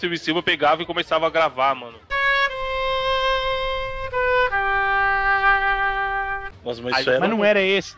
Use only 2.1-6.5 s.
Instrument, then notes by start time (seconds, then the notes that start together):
oboe
2.10 C#5
2.49 C5
4.12 B4
4.50 G4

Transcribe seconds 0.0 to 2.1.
Silva Silva pegava e começava a gravar, mano.